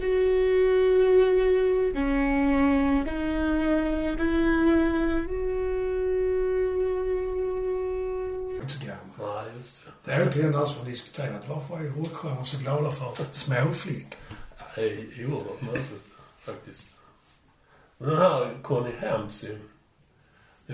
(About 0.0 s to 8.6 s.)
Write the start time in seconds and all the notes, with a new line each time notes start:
0.00 F#4
1.93 C#4
3.05 D#4
4.18 E4
5.26 F#4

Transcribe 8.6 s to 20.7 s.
inte så gammal. Nej, just det. Det är inte en som har diskuterat varför är rockstjärnor så glada för småflickor? Det är oerhört märkligt, faktiskt. Men den här Connie Hamsey. Det